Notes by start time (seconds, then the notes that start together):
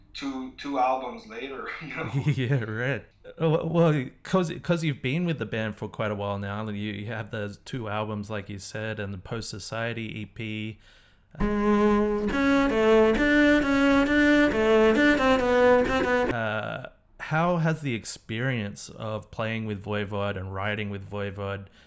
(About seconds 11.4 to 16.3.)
11.40 G#3
12.32 C#4
12.70 A3
13.18 D4
13.62 C#4
14.06 D4
14.52 A3
14.95 D4
15.18 C4
15.39 B3
15.87 C4
16.04 B3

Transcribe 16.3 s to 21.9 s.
Uh, how has the experience of playing with Voivod and writing with Voivod